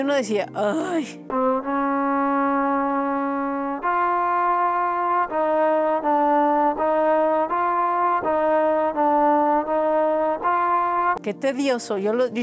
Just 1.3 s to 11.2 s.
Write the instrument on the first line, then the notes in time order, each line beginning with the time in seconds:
trombone
1.30 C4
1.63 C#4
3.82 F4
5.29 D#4
6.02 D4
6.78 D#4
7.49 F4
8.24 D#4
8.94 D4
9.66 D#4
10.43 F4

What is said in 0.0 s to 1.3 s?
uno decía, ay,